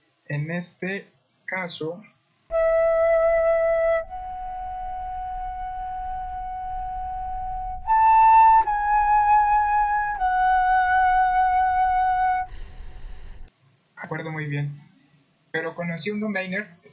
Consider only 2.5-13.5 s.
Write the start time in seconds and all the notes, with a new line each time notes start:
2.50 E5
4.02 F#5
7.86 A5
8.65 G#5
10.17 F#5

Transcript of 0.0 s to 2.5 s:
en este caso,